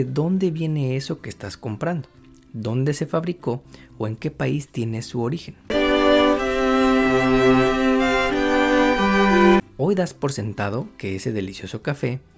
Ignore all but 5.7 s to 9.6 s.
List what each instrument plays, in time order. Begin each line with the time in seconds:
5.70 cello B3, viola D4, violin G4 D5
6.37 cello C4, viola C4, violin E5
7.04 cello C3
7.67 cello C4
7.99 violin F5
8.30 cello B3, viola D4, violin G5
8.96 cello G3, viola G4, violin B4
9.30 viola F4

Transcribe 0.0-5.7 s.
dónde viene eso que estás comprando, dónde se fabricó o en qué país tiene su origen.